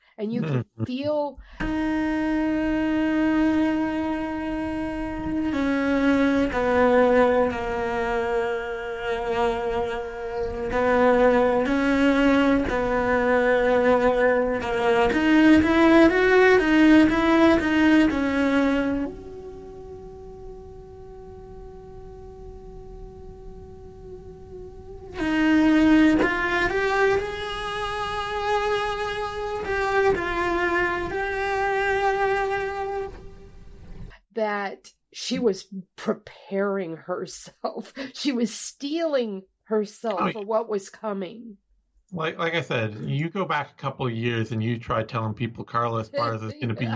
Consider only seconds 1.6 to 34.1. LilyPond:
\new Staff \with { instrumentName = "cello" } { \time 4/4 \tempo 4 = 61 dis'1 | cis'4 b4 ais2~ | ais4~ ais16 b4 cis'4 b8.~ | b4~ b16 ais8 dis'8 e'8 fis'8 dis'8 e'16~ |
e'16 dis'8 cis'4 fis'2~ fis'16~ | fis'1 | dis'4 f'8 g'8 gis'2~ | gis'8 g'8 f'4 g'2 | }